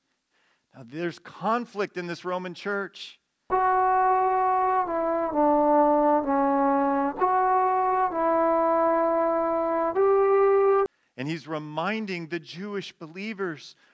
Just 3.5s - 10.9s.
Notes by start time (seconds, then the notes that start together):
3.50 F#4
4.86 E4
5.32 D4
6.23 C#4
7.19 F#4
8.11 E4
9.94 G4